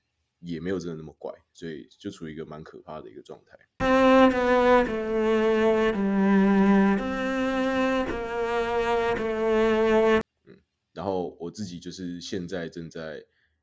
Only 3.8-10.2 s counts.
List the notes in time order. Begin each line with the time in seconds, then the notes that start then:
3.80 C4
4.31 B3
4.87 A3
5.93 G3
6.98 C4
8.09 A#3
9.17 A3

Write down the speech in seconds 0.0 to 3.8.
也没有真的那么怪。所以就处于一个蛮可怕的一个状态。